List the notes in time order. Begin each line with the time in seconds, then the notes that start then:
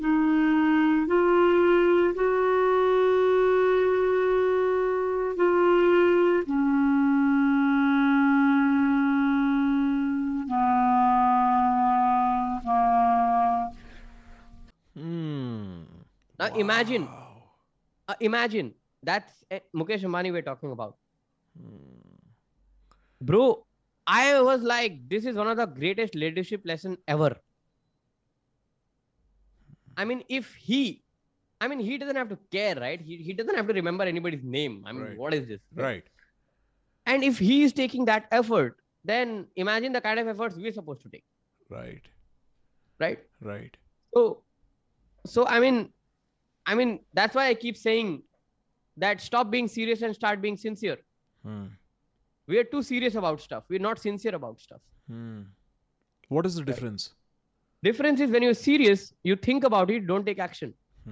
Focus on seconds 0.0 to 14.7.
0.00 D#4
1.07 F4
2.14 F#4
5.36 F4
6.46 C#4
10.47 B3
12.63 A#3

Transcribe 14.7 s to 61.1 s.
hmm. now wow. imagine uh, imagine that's uh, mukesh ambani we're talking about hmm. bro I was like, this is one of the greatest leadership lesson ever. I mean, if he, I mean, he doesn't have to care, right? He, he doesn't have to remember anybody's name. I mean, right. what is this? Right? right. And if he is taking that effort, then imagine the kind of efforts we're supposed to take. Right. Right. Right. So, so I mean, I mean, that's why I keep saying that stop being serious and start being sincere. Hmm we are too serious about stuff we're not sincere about stuff hmm. what is the difference right. difference is when you're serious you think about it don't take action hmm.